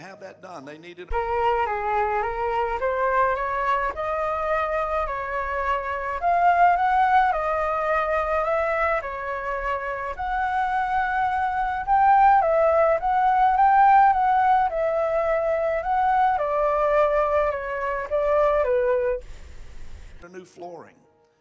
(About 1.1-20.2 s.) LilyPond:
\new Staff \with { instrumentName = "flute" } { \time 4/4 \tempo 4 = 106 ais'4 gis'4 ais'4 c''4 | cis''4 dis''2 cis''4~ | cis''4 f''4 fis''4 dis''4~ | dis''4 e''4 cis''2 |
fis''2. g''4 | e''4 fis''4 g''4 fis''4 | e''2 fis''4 d''4~ | d''4 cis''4 d''4 b'4 | }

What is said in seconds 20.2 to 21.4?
a new flooring